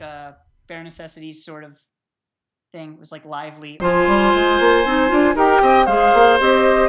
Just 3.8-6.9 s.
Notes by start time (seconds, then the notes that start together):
3.80 F3 F4 C5 G#5
4.07 G3
4.34 G#3
4.59 A#3
4.84 C4 D#4
5.08 D4 F4
5.35 D#4 G4 A#4 G5
5.61 C4 D#5
5.85 G#3 G#4 C5 F5
6.13 A#3
6.39 C4 G4 D#5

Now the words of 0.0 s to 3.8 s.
a bare necessities sort of thing. It was like lively